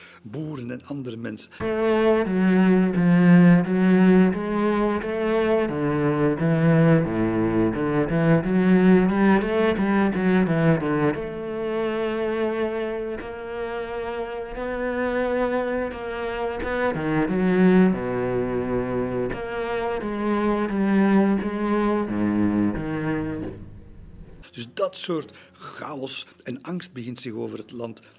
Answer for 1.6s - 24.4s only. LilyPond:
\new Staff \with { instrumentName = "cello" } { \time 4/4 \tempo 4 = 88 a4 fis4 f4 fis4 | gis4 a4 d4 e4 | a,4 d8 e8 fis4 g8 a8 | g8 fis8 e8 d8 a2~ |
a4 ais2 b4~ | b4 ais4 b8 dis8 fis4 | b,2 ais4 gis4 | g4 gis4 gis,4 dis4 | }